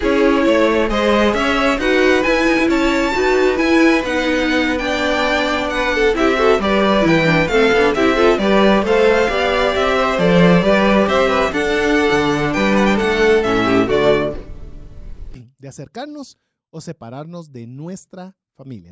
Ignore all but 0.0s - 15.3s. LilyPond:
<<
  \new Staff \with { instrumentName = "violin" } { \time 4/4 \tempo 4 = 134 cis''2 dis''4 e''4 | fis''4 gis''4 a''2 | gis''4 fis''4.~ fis''16 g''4~ g''16~ | g''8. fis''4 e''4 d''4 g''16~ |
g''8. f''4 e''4 d''4 f''16~ | f''4.~ f''16 e''4 d''4~ d''16~ | d''8. e''4 fis''2~ fis''16 | g''8 fis''16 g''16 fis''4 e''4 d''4 | }
  \new Staff \with { instrumentName = "violin" } { \time 4/4 gis'4 cis''4 c''4 cis''4 | b'2 cis''4 b'4~ | b'2~ b'8. d''4~ d''16~ | d''8. b'8 a'8 g'8 a'8 b'4~ b'16~ |
b'8. a'4 g'8 a'8 b'4 c''16~ | c''8. d''4. c''4. b'16~ | b'8. c''8 b'8 a'2~ a'16 | b'4 a'4. g'8 fis'4 | }
  \new Staff \with { instrumentName = "viola" } { \time 4/4 e'2 gis'2 | fis'4 e'2 fis'4 | e'4 dis'4.~ dis'16 d'4~ d'16~ | d'4.~ d'16 e'8 fis'8 g'4 e'16~ |
e'16 d'8 c'8 d'8 e'8 f'8 g'4 a'16~ | a'8. g'2 a'4 g'16~ | g'4.~ g'16 d'2~ d'16~ | d'2 cis'4 a4 | }
  \new Staff \with { instrumentName = "cello" } { \time 4/4 cis'4 a4 gis4 cis'4 | dis'4 e'8 dis'16 e'16 cis'4 dis'4 | e'4 b2.~ | b4.~ b16 c'4 g4 e16~ |
e8. a8 b8 c'4 g4 a16~ | a8. b4 c'4 f4 g16~ | g8. c'4 d'4~ d'16 d4 | g4 a4 a,4 d4 | }
>>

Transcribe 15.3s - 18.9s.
de acercarnos o separarnos de nuestra familia.